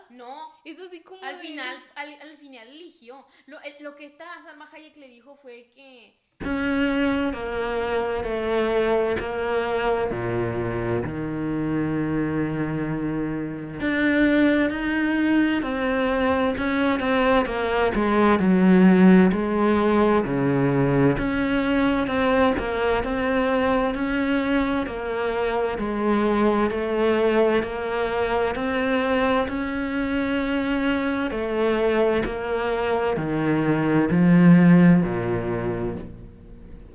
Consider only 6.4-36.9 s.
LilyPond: \new Staff \with { instrumentName = "cello" } { \time 4/4 \tempo 4 = 65 cis'4 ais4 a4 ais4 | ais,4 dis2. | d'4 dis'4 c'4 cis'8 c'8 | ais8 gis8 fis4 gis4 cis4 |
cis'4 c'8 ais8 c'4 cis'4 | ais4 gis4 a4 ais4 | c'4 cis'2 a4 | ais4 dis4 f4 ais,4 | }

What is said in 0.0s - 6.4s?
No, Es así como al de- final, al, al final eligió. Lo, el- lo que esta Salma Hayek le dijo fue que